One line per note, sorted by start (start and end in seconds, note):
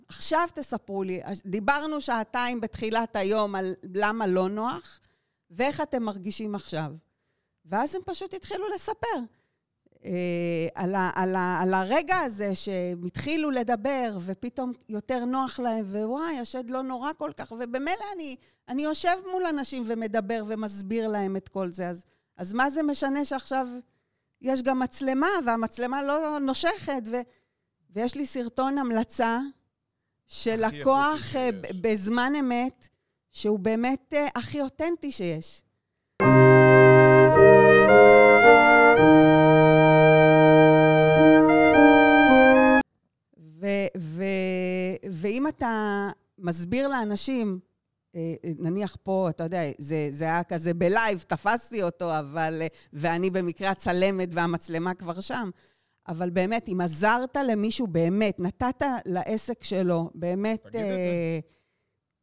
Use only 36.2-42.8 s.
36.20 37.33 C3
36.20 38.43 D#4
36.20 37.31 G4
36.20 37.30 C5
37.31 37.87 G3
37.31 37.85 A#4
37.31 37.87 D#5
37.85 38.42 G#3
37.85 38.40 C5
37.85 38.95 F5
38.41 38.97 A#3
38.41 38.97 D4
38.41 42.26 A#4
38.95 41.16 D#3
38.95 42.81 D#4
38.95 41.43 G5
41.16 41.71 D#4
41.48 41.73 F5
41.73 42.27 D4
41.73 42.54 G5
42.26 42.81 C4
42.26 42.81 C5
42.54 42.81 G#5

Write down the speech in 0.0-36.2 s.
עכשיו תספרו לי. דיברנו שעתיים בתחילת היום על למה לא נוח, ואיך אתם מרגישים עכשיו. ואז הם פשוט התחילו לספר. אה, על, ה, על, ה, על הרגע הזה שהם התחילו לדבר, ופתאום יותר נוח להם, ווואי, השד לא נורא כל כך, ובמילא אני, אני יושב מול אנשים ומדבר ומסביר להם את כל זה, אז, אז מה זה משנה שעכשיו יש גם מצלמה, והמצלמה לא נושכת, ו, ויש לי סרטון המלצה של לקוח אה, בזמן אמת, שהוא באמת אה, הכי אותנטי שיש.